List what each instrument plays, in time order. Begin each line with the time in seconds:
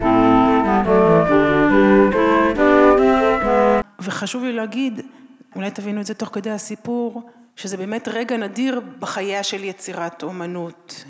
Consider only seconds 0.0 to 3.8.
0.00 cello A2, clarinet C4, horn E4, flute A4
0.45 cello A3
0.64 cello G3, clarinet B3
0.84 cello F#3, clarinet A3, horn A4, flute D5
1.05 cello E3
1.28 cello D3, clarinet D4, horn G4
1.47 horn F#4
1.69 cello G3, horn G4, flute B4
2.11 cello A3, clarinet E4, horn A4, flute C5
2.54 cello B3, clarinet D4, horn G4, flute D5
2.95 clarinet C4, cello C4, flute E5
3.17 horn A4
3.40 cello G#3, clarinet B3, horn B4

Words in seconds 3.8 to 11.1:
וחשוב לי להגיד, אולי תבינו את זה תוך כדי הסיפור, שזה באמת רגע נדיר בחייה של יצירת אומנות.